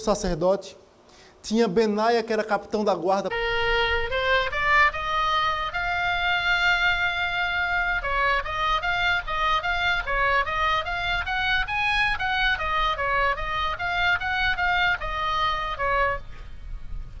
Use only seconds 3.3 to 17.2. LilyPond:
\new Staff \with { instrumentName = "oboe" } { \time 4/4 \tempo 4 = 149 ais'2 c''4 d''4 | dis''2 f''2~ | f''2.~ f''8. cis''16~ | cis''8. dis''4 f''4 dis''4 f''16~ |
f''8. cis''4 dis''4 f''4 fis''16~ | fis''8. gis''4~ gis''16 fis''4 dis''4 | cis''4 dis''4 f''4 fis''4 | f''4 dis''2 cis''4 | }